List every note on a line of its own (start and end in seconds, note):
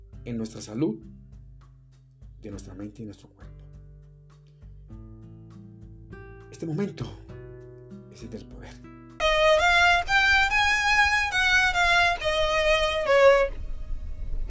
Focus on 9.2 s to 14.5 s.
9.20 9.59 D#5
9.59 10.02 F5
10.07 10.50 G5
10.50 11.31 G#5
11.31 11.73 F#5
11.73 12.16 F5
12.20 13.05 D#5
13.05 13.48 C#5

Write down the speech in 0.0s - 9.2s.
en nuestra salud de nuestra mente y nuestro cuerpo. Este momento es el del poder,